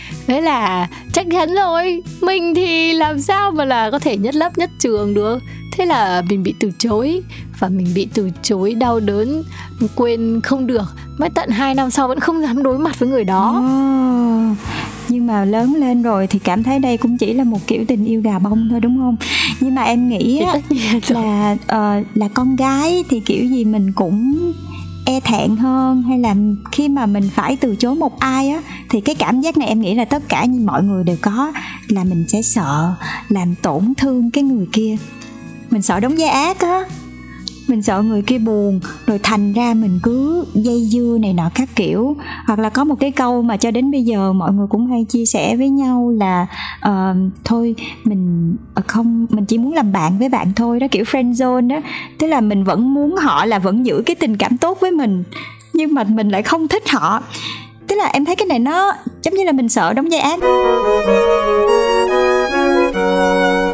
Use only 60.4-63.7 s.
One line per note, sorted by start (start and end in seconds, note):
60.40 60.60 B3
60.40 60.81 F#4
60.40 61.04 B4
60.40 61.67 D#5
60.62 60.81 A#3
60.81 61.02 G#3
60.81 61.02 G#4
61.03 61.21 G3
61.03 61.43 A#4
61.03 62.07 C#5
61.21 61.63 G#3
61.43 61.85 G#4
61.66 62.07 A#3
61.66 62.07 A#5
61.86 62.48 F#4
62.07 62.48 B3
62.07 62.49 D#5
62.07 62.91 G#5
62.48 62.90 C#4
62.48 62.92 F4
62.48 62.71 C#5
62.73 62.92 B4
62.92 63.73 F#3
62.92 63.73 C#4
62.92 63.73 A#4
62.92 63.73 F#5